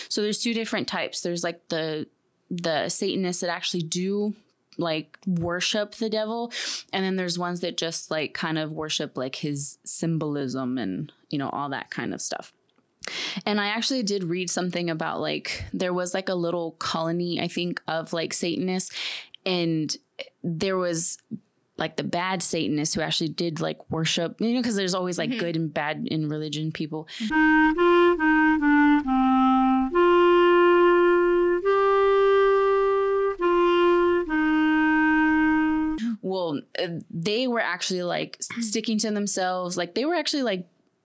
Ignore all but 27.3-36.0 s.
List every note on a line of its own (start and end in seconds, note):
27.30 27.73 D#4
27.74 28.16 F4
28.16 28.58 D#4
28.58 29.02 D4
29.04 29.91 C4
29.91 31.62 F4
31.62 33.36 G4
33.38 34.25 F4
34.26 35.98 D#4